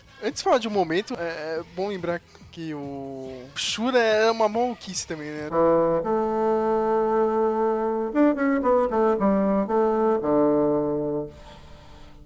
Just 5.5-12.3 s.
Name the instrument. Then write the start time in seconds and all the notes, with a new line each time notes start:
bassoon
5.50 E3
6.03 A3
8.13 D4
8.35 C#4
8.62 B3
8.90 A3
9.19 G3
9.67 A3
10.22 D3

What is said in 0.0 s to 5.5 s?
Antes de falar de um momento, é bom lembrar que o Shura é uma maluquice também, né?